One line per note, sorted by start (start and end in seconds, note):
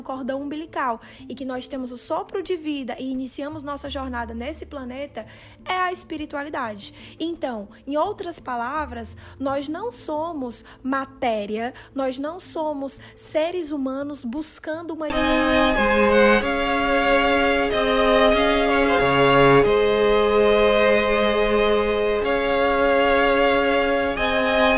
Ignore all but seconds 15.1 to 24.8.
15.10 15.75 C4
15.10 15.75 D#4
15.10 15.76 D#5
15.10 16.10 G#5
15.76 16.41 G#3
15.76 24.77 G#4
15.76 16.40 C5
16.10 16.43 F#5
16.41 17.70 C#4
16.41 17.70 C#5
16.41 17.70 F5
17.70 18.33 C4
17.70 18.34 D#5
17.70 18.68 D#5
18.33 18.97 C#4
18.33 19.64 F5
18.68 18.84 C#5
18.87 19.00 C5
19.00 19.64 C#3
19.00 19.64 C#5
19.64 22.22 G#3
19.64 22.24 C5
19.64 22.22 D#5
22.22 24.16 C#4
22.22 24.16 C#5
22.22 24.16 F5
24.16 24.77 C4
24.16 24.77 D#5
24.16 24.77 G#5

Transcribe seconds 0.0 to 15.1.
o cordão umbilical e que nós temos o sopro de vida e iniciamos nossa jornada nesse planeta é a espiritualidade. Então, em outras palavras, nós não somos matéria, nós não somos seres humanos buscando uma